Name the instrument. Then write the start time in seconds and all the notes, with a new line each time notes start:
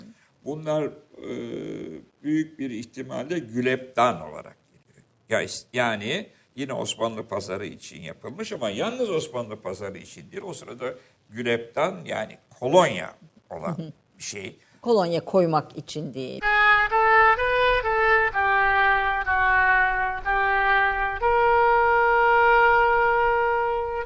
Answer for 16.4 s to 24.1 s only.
oboe
16.41 G#4
16.90 A4
17.37 B4
17.83 A4
18.33 G4
19.25 F#4
20.24 G4
21.20 A#4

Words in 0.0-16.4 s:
Bunlar e, büyük bir ihtimalle güleptan olarak geliyor. Ya- Yani yine Osmanlı pazarı için yapılmış ama yalnız Osmanlı pazarı için değil. O sırada güleptan yani kolonya olan bir şey Kolonya koymak için değil.